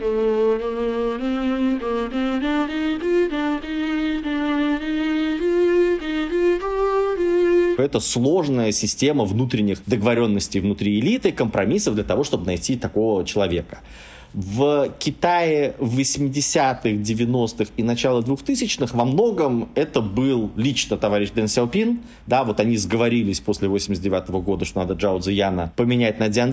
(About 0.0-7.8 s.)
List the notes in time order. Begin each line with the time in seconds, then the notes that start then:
0.00 A3
0.60 A#3
1.19 C4
1.80 A#3
2.11 C4
2.41 D4
2.68 D#4
3.01 F4
3.29 D4
3.62 D#4
4.23 D4
4.80 D#4
5.39 F4
6.00 D#4
6.29 F4
6.60 G4
7.16 F4